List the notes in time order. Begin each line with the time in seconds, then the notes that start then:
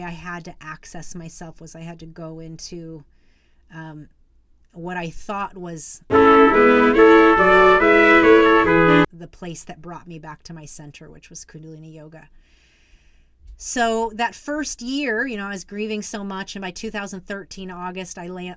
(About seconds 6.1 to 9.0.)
6.10 A3 C#4 E4 A4
6.52 G#3 B3 B4
6.93 A3 E4 A4 C#5
7.37 F#3 F#4 D5
7.79 G#3 E4 B4 E5
8.22 A3 C#5
8.44 A4
8.64 E3 G#4 B4
8.86 D4